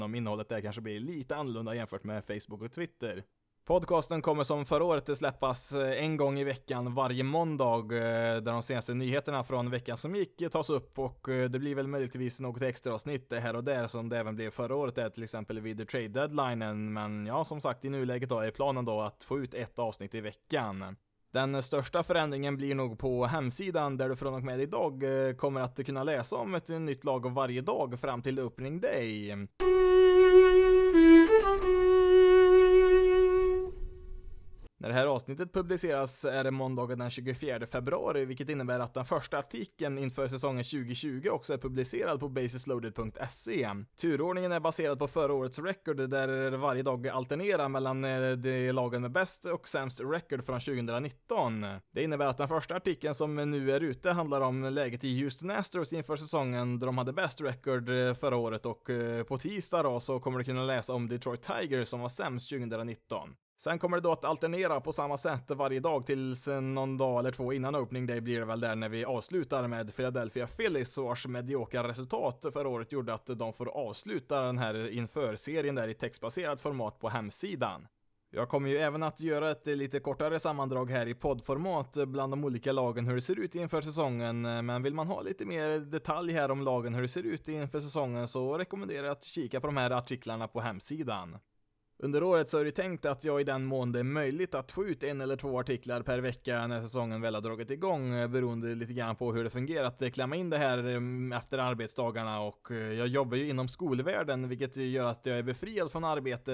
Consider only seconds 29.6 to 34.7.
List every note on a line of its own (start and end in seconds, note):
29.60 30.93 F#4
30.93 31.27 E4
31.28 31.42 A4
31.42 31.59 G4
31.62 33.66 F#4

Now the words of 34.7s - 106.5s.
När det här avsnittet publiceras är det måndagen den 24 februari, vilket innebär att den första artikeln inför säsongen 2020 också är publicerad på basisloaded.se. Turordningen är baserad på förra årets record, där varje dag alternerar mellan eh, de lagen med bäst och sämst record från 2019. Det innebär att den första artikeln som nu är ute handlar om läget i Houston Astros inför säsongen, där de hade bäst record eh, förra året och eh, på tisdag då så kommer du kunna läsa om Detroit Tigers som var sämst 2019. Sen kommer det då att alternera på samma sätt varje dag tills någon dag eller två innan opening day blir det väl där när vi avslutar med Philadelphia Phillies vars mediokra resultat förra året gjorde att de får avsluta den här inför-serien där i textbaserat format på hemsidan. Jag kommer ju även att göra ett lite kortare sammandrag här i poddformat bland de olika lagen hur det ser ut inför säsongen, men vill man ha lite mer detalj här om lagen hur det ser ut inför säsongen så rekommenderar jag att kika på de här artiklarna på hemsidan. Under året så är det tänkt att jag i den mån det är möjligt att få ut en eller två artiklar per vecka när säsongen väl har dragit igång, eh, beroende lite grann på hur det fungerar att eh, klämma in det här eh, efter arbetsdagarna och jag jobbar ju inom skolvärlden, vilket gör att jag är befriad från arbete